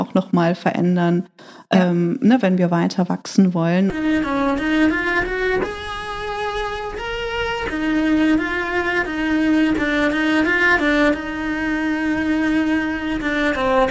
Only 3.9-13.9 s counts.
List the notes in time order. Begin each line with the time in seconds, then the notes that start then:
3.90 D#4
4.23 C#4
4.58 D#4
4.90 F4
5.25 F#4
5.63 G#4
6.97 A#4
7.69 D#4
8.38 F4
9.05 D#4
9.78 D4
10.11 D#4
10.45 F4
10.79 D4
11.13 D#4
13.20 D4
13.55 C4